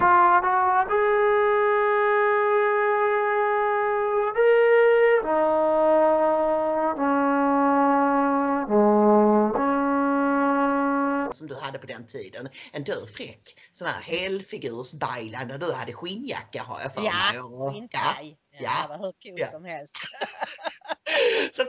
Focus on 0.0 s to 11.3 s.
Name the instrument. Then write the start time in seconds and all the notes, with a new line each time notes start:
trombone
0.00 F4
0.43 F#4
0.89 G#4
4.34 A#4
5.22 D#4
6.96 C#4
8.67 G#3
9.56 C#4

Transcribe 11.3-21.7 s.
som du hade på den tiden. En död fräck sån här helfigurs byline där du hade skinnjacka har jag för ja, mig. Och, ja, ja, ja, det var hur cool ja. som helst. så